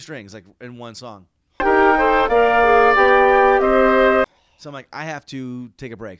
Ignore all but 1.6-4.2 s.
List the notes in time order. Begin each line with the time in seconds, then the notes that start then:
1.60 D#4 G4 A#4 G5
1.97 A4 C5
2.28 A#3 A#4 D5 F5
2.64 G#4
2.95 B3 G4 G5
3.59 C4 C5 D#5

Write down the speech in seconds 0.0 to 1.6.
strings like in one song.